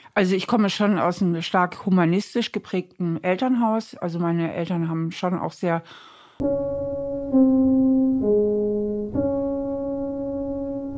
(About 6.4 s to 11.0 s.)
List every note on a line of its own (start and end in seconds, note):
6.40 7.31 C#4
7.31 8.21 C4
8.21 9.14 G#3
9.14 10.98 C#4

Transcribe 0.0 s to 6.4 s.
Also ich komme schon aus einem stark humanistisch geprägten Elternhaus. Also meine Eltern haben schon auch sehr